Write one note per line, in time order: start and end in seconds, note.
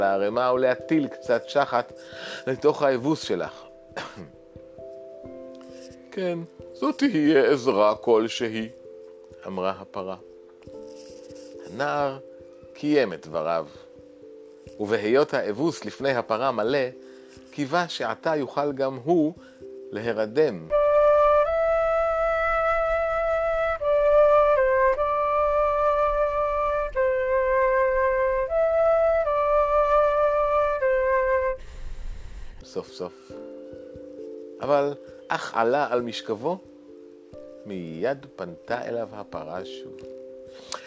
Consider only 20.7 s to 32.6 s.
20.70 21.44 D5
21.44 23.78 E5
23.80 24.56 D5
24.56 24.95 C5
24.96 26.91 D5
26.94 28.48 C5
28.48 29.24 E5
29.24 30.79 D5
30.79 31.57 C5